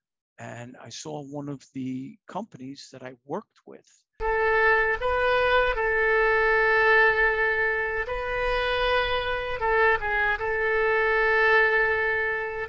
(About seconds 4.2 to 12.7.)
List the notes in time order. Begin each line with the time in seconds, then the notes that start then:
4.20 A4
5.00 B4
5.75 A4
8.07 B4
9.60 A4
10.00 G#4
10.39 A4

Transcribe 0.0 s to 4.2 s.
And I saw one of the companies that I worked with